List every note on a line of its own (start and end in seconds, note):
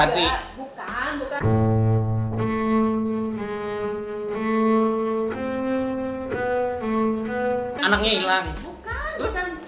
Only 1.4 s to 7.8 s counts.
1.41 2.39 A2
2.39 3.37 A3
3.37 4.35 G#3
4.35 5.33 A3
5.33 6.31 C4
6.33 6.81 B3
6.81 7.27 A3
7.27 7.76 B3